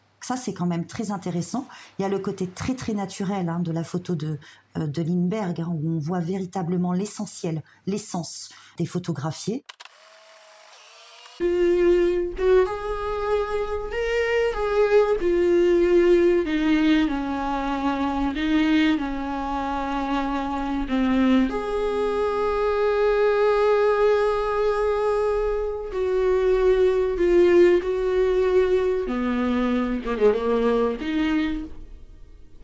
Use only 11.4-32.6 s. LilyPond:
\new Staff \with { instrumentName = "viola" } { \time 4/4 \tempo 4 = 95 f'4. fis'8 gis'2 | ais'4 gis'4 f'2 | dis'4 cis'2 dis'4 | cis'2. c'4 |
gis'1~ | gis'2. fis'4~ | fis'4 f'4 fis'2 | b4. ais16 gis16 ais4 dis'4 | }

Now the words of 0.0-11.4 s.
Ça, c'est quand même très intéressant. Il y a le côté très très naturel hein, de la photo de, euh, de Lindbergh, hein, où on voit véritablement l'essentiel, l'essence des photographiés.